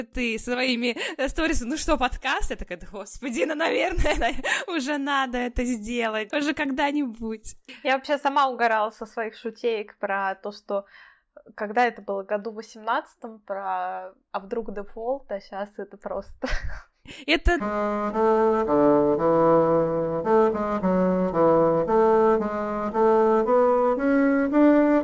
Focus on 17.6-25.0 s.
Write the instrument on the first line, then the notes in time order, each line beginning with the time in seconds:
bassoon
17.60 G#3
18.12 A3
18.66 D3
19.17 E3
20.23 A3
20.53 G#3
20.81 F#3
21.32 E3
21.86 A3
22.38 G#3
22.92 A3
23.44 B3
23.96 C#4
24.51 D4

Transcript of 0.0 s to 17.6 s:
ты своими сторисами, ну что, подкаст? Я такая, господи, ну, наверное, уже надо это сделать, уже когда-нибудь. Я вообще сама угорала со своих шутеек про то, что когда это было, году 18 про «А вдруг дефолт?», а сейчас это просто... Это